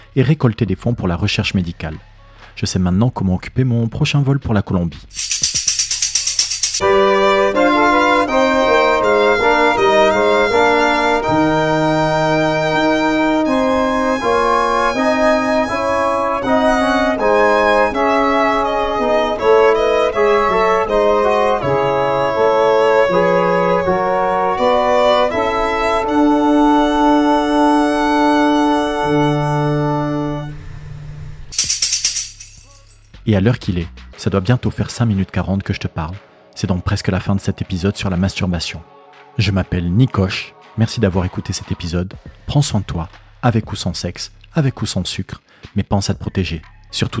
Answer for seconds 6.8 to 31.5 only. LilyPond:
<<
  \new Staff \with { instrumentName = "violin" } { \time 4/4 \tempo 4 = 81 d''4 f''4 g''4 f''4 | dis''8 f''4. g''2~ | g''4 gis''2.~ | gis''4 fis''4 gis''4 e''4 |
dis''4 cis''8 dis''8 e''4 dis''4 | cis''1 | d''4 e''4 fis''2~ | fis''1 | }
  \new Staff \with { instrumentName = "saxophone" } { \time 4/4 b'4 c''16 a'16 b'8 c''4. ais'8~ | ais'8 c''8 ais'2.~ | ais'4 c''4 cis''4 dis''4 | cis''4 dis''4 c''4 gis'4~ |
gis'4 a'8 b'8 cis''4 c''4 | gis'4 a'4 b'4 ais'4 | b'4 a'2.~ | a'1 | }
  \new Staff \with { instrumentName = "trombone" } { \time 4/4 g'4 f'4 dis'4. d'8 | dis'4 d'4 dis'2~ | dis'2 f'4 dis'4 | e'4 dis'8 cis'8 dis'4 cis'4~ |
cis'8 dis'8 e'4 gis'8 a'8 dis'8 fis'8 | e'2 gis'4 fis'4~ | fis'4 e'4 d'2~ | d'1 | }
  \new Staff \with { instrumentName = "tuba" } { \time 4/4 g4 d'4 c'8 ais8 gis8 ais8 | g8 gis8 ais4 dis2 | dis'4 c'4 ais4 c'4 | cis'4 c'4 gis4 cis'4~ |
cis'8 b8 a4 gis8 fis8 gis4 | cis4 a4 f4 fis4 | b4 cis'4 d'2~ | d'2 d2 | }
>>